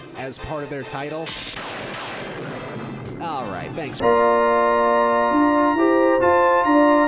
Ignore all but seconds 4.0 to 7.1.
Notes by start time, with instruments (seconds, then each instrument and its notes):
4.00 tuba A#3, trombone F4, horn D5, trumpet A#5
5.31 tuba D4
5.74 tuba E4, trombone G4, horn C5
6.20 trombone F4, tuba F4, trumpet A5
6.64 tuba D4, horn D5, trumpet A#5